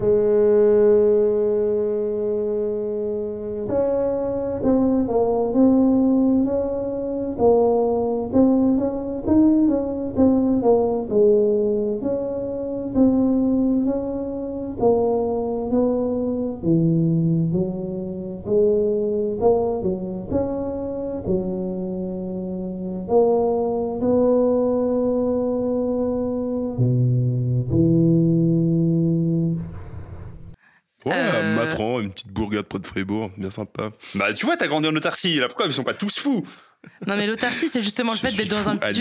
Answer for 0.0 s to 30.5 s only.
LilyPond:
\new Staff \with { instrumentName = "tuba" } { \time 4/4 \tempo 4 = 65 gis1 | cis'4 c'8 ais8 c'4 cis'4 | ais4 c'8 cis'8 dis'8 cis'8 c'8 ais8 | gis4 cis'4 c'4 cis'4 |
ais4 b4 e4 fis4 | gis4 ais8 fis8 cis'4 fis4~ | fis4 ais4 b2~ | b4 b,4 e2 | }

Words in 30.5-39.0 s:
Ouais, Euh. Matran, une petite bourgade près de Fribourg, bien sympa. Bah tu vois t'as grandi en autarcie, là pourquoi ils sont pas tous fous? Non mais l'autarcie c'est justement le Je fait d'être dans un petit allié.